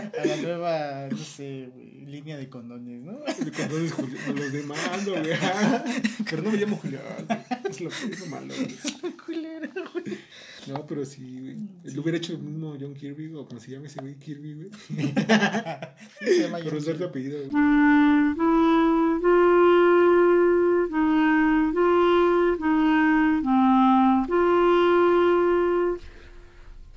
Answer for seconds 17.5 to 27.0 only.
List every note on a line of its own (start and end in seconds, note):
17.50 18.35 D4
18.35 19.20 E4
19.20 20.88 F4
20.88 21.73 D#4
21.73 22.57 F4
22.57 23.42 D#4
23.42 24.26 C4
24.28 25.97 F4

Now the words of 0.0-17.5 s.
a la nueva, no sé, güey, línea de condones, ¿no? De condones, Julián, me los demando, güey. Pero no me llamo Julián, güey. Es lo que es lo malo, güey. Culero, güey. No, pero sí, güey. Él hubiera hecho el mismo John Kirby, o como se llama ese güey, Kirby, güey. Llama Por usar tu apellido, güey.